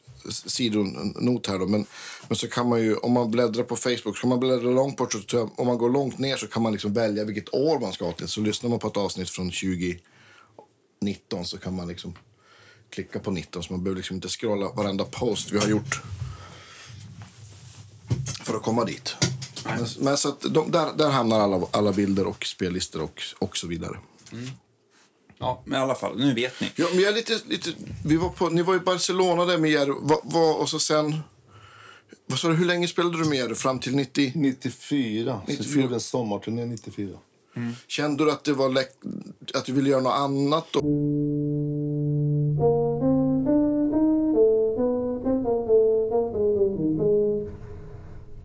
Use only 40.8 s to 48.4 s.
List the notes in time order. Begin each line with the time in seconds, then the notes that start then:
40.80 D3
42.59 A#3
43.00 C4
43.45 D4
43.92 D#4
44.33 A3
44.76 B3
45.24 C4
45.44 A#3
45.66 A3
46.10 A#3
46.33 G#3
46.55 G3
46.75 D#3
46.98 G#3